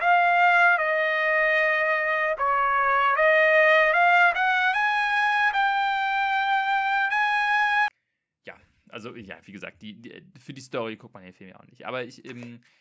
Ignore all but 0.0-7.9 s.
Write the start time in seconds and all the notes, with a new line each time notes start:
0.00 F5
0.78 D#5
2.38 C#5
3.15 D#5
3.93 F5
4.35 F#5
4.73 G#5
5.53 G5
7.10 G#5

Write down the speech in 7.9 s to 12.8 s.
Ja, also ja, wie gesagt, die, die, für die Story guckt man den Film ja auch nicht. Aber ich, ähm,